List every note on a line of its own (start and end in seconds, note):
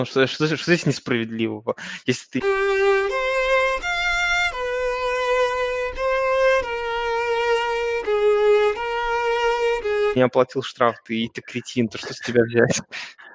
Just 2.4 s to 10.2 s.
2.41 3.09 G4
3.09 3.80 C5
3.81 4.51 F5
4.51 5.92 B4
5.96 6.62 C5
6.62 8.03 A#4
8.05 8.75 G#4
8.75 9.81 A#4
9.81 10.16 G#4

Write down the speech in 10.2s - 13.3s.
не оплатил штраф, ты, ты кретин, то что с тебя взять?